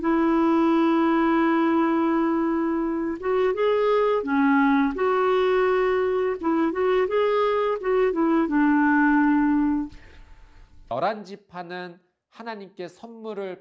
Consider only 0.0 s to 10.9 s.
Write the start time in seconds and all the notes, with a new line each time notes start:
0.00 E4
3.20 F#4
3.54 G#4
4.23 C#4
4.94 F#4
6.40 E4
6.72 F#4
7.07 G#4
7.80 F#4
8.12 E4
8.47 D4